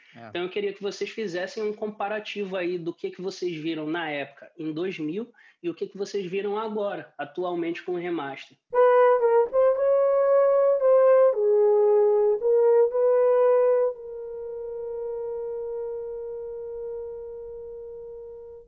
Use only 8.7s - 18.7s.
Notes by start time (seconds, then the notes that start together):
8.72 B4
9.20 A#4
9.52 C5
9.75 C#5
10.80 C5
11.33 G#4
12.40 A#4
12.91 B4
13.95 A#4